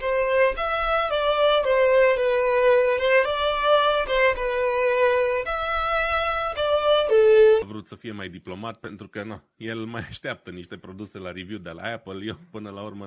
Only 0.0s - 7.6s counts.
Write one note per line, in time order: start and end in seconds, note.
0.00 0.55 C5
0.57 1.10 E5
1.10 1.64 D5
1.64 2.17 C5
2.17 2.99 B4
2.99 3.24 C5
3.24 4.06 D5
4.07 4.34 C5
4.36 5.45 B4
5.45 6.54 E5
6.56 7.09 D5
7.09 7.62 A4